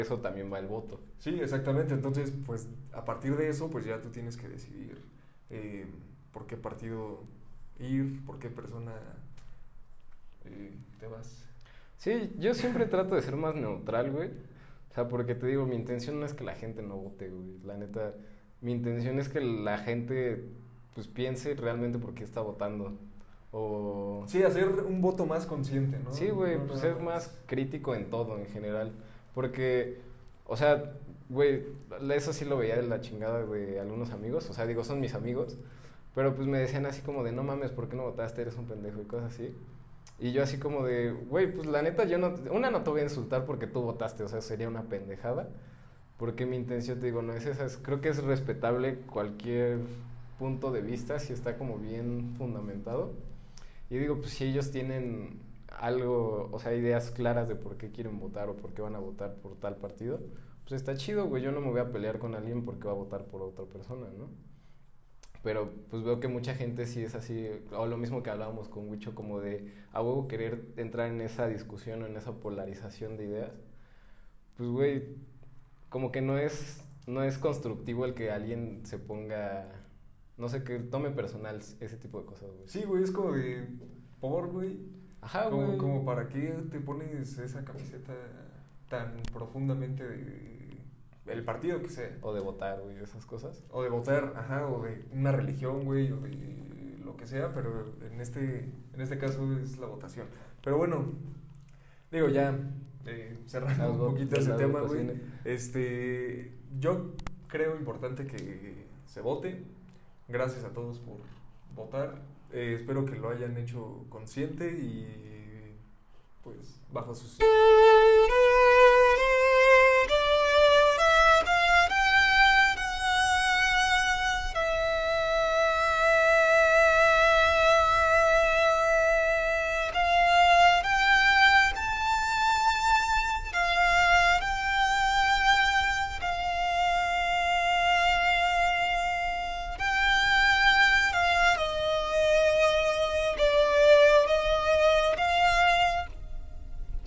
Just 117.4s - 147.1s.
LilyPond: \new Staff \with { instrumentName = "violin" } { \time 4/4 \tempo 4 = 67 a'4 b'4 c''4 d''4 | e''8 f''8 g''4 fis''2 | e''1~ | e''2 f''4 g''4 |
a''2 f''4 g''4~ | g''4 f''2.~ | f''4 g''4. f''8 dis''4~ | dis''4 d''4 dis''4 f''4 | }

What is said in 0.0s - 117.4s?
eso también va el voto. Sí, exactamente. Entonces, pues a partir de eso, pues ya tú tienes que decidir eh, por qué partido ir, por qué persona eh, te vas. Sí, yo siempre trato de ser más neutral, güey. O sea, porque te digo, mi intención no es que la gente no vote, güey. La neta, mi intención es que la gente pues piense realmente por qué está votando. O... Sí, hacer un voto más consciente, ¿no? Sí, güey, pues ser más crítico en todo en general. Porque, o sea, güey, eso sí lo veía de la chingada de algunos amigos. O sea, digo, son mis amigos. Pero pues me decían así como de, no mames, ¿por qué no votaste? Eres un pendejo y cosas así. Y yo así como de, güey, pues la neta, yo no, una no te voy a insultar porque tú votaste, o sea, sería una pendejada. Porque mi intención, te digo, no es esa. creo que es respetable cualquier punto de vista si está como bien fundamentado. Y digo, pues si ellos tienen algo, o sea, ideas claras de por qué quieren votar o por qué van a votar por tal partido, pues está chido, güey. Yo no me voy a pelear con alguien porque va a votar por otra persona, ¿no? Pero pues veo que mucha gente sí es así, o lo mismo que hablábamos con Wicho, como de a huevo querer entrar en esa discusión o en esa polarización de ideas. Pues, güey, como que no es, no es constructivo el que alguien se ponga no sé, que tome personal ese tipo de cosas, güey. Sí, güey, es como de por, güey. Ajá, güey. Como para qué te pones esa camiseta tan profundamente de el partido que sea. O de votar, güey, esas cosas. O de votar, ajá, o de una religión, güey, o de lo que sea, pero en este, en este caso es la votación. Pero bueno, digo, ya eh, cerrando un poquito ese tema, güey. Este, yo creo importante que se vote Gracias a todos por votar. Eh, espero que lo hayan hecho consciente y pues bajo sus